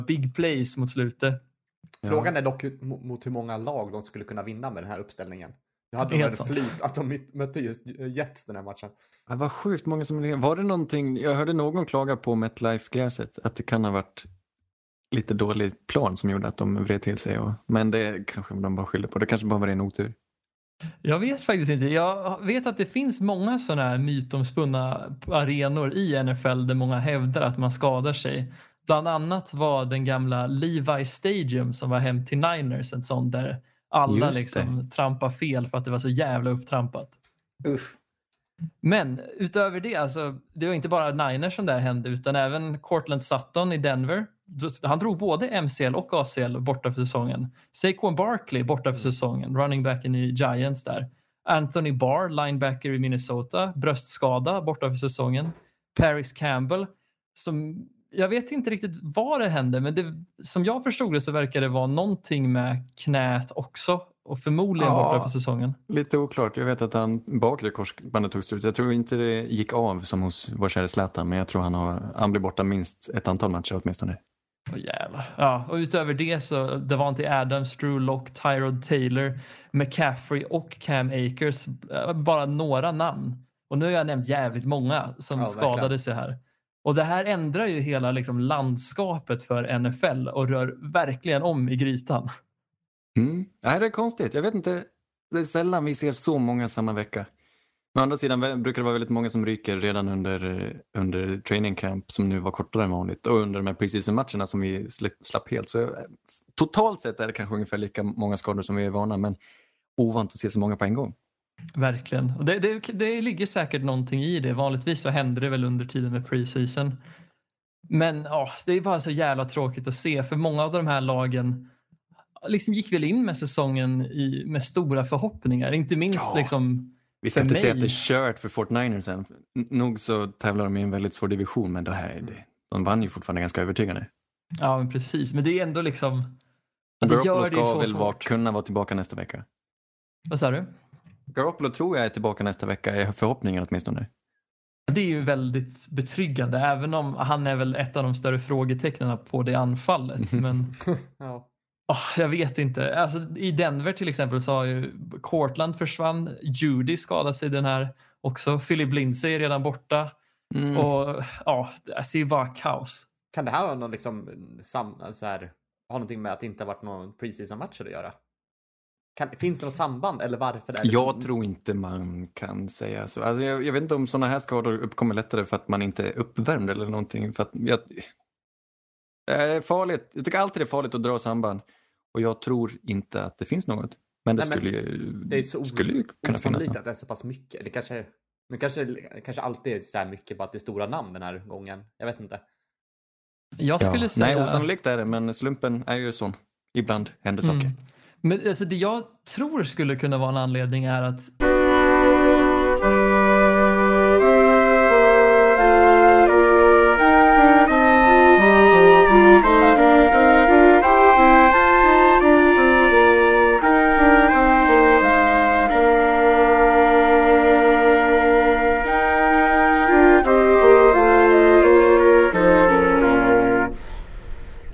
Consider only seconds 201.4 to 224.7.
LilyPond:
<<
  \new Staff \with { instrumentName = "flute" } { \time 4/4 \tempo 4 = 86 b'2 d''2 | e''2 f''4 d''4 | g''4 a''4 ais''4. c'''16 f''16~ | f''4. g''4 a''4 ais''8~ |
ais''4. g''2 f''8~ | f''1~ | f''4 g''2 dis''4 | f''8 dis''8 cis''4 c''8 ais'4. | }
  \new Staff \with { instrumentName = "trumpet" } { \time 4/4 fis'2 b'2 | c''2. ais'4~ | ais'4 dis''2 d''8 c''8 | ais'4. c''2 d''8~ |
d''4. ais'4 c''4.~ | c''8 ais'2.~ ais'8~ | ais'2. c''4~ | c''4. ais'8 a'4 f'4 | }
  \new Staff \with { instrumentName = "viola" } { \time 4/4 d'2 g'2~ | g'2 f'2 | dis'4. f'8 g'4 f'8 dis'8 | d'8 dis'8 f'8 g'8 e'8 f'4.~ |
f'4. dis'2~ dis'8~ | dis'8 d'2.~ d'8~ | d'4 dis'4. f'8 g'4 | f'2 dis'8 cis'4. | }
  \new Staff \with { instrumentName = "bassoon" } { \time 4/4 b2 g2 | c'4 ais4 a4 ais4 | dis'8 d'8 c'4 g8 f8 g8 a8 | ais8 c'8 d'8 e'8 c'8 f'8 dis'8 d'8 |
c'8 ais4 dis'8 d'8 c'8 ais8 gis8~ | gis8 ais2.~ ais8~ | ais4 dis'4. d'8 c'8 ais8 | a4 ais4 f4 ais,4 | }
>>